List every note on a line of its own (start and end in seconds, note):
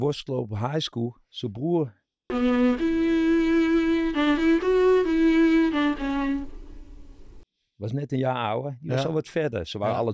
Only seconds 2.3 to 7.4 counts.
2.30 2.75 B3
2.79 4.14 E4
4.14 4.37 D4
4.37 4.59 E4
4.61 5.04 F#4
5.04 5.72 E4
5.72 5.94 D4
5.98 6.43 C#4